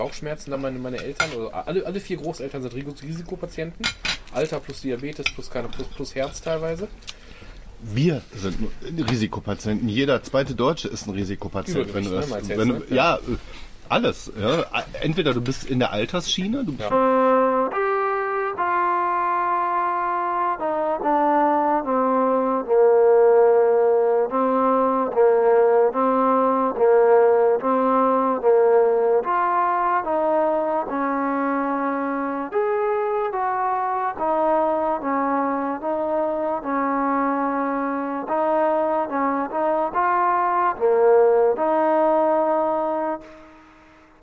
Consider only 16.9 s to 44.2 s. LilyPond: \new Staff \with { instrumentName = "trombone" } { \time 4/4 \tempo 4 = 73 c'4 g'4 f'2~ | f'8 dis'8 d'4 c'4 ais4~ | ais4 c'4 ais4 c'4 | ais4 c'4 ais4 f'4 |
dis'4 cis'2 gis'4 | fis'4 dis'4 cis'4 dis'4 | cis'2 dis'4 cis'8 dis'8 | f'4 ais4 dis'2 | }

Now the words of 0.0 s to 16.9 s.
Bauchschmerzen, dann meine, meine Eltern, oder alle, alle vier Großeltern sind Ris- Risikopatienten. Alter plus Diabetes plus keine plus, plus Herz teilweise. Wir sind Risikopatienten. Jeder zweite Deutsche ist ein Risikopatient. Wenn du das, Übergewicht, ne, wenn du, ja, äh, alles. Ja. Entweder du bist in der Altersschiene, du bist Ja.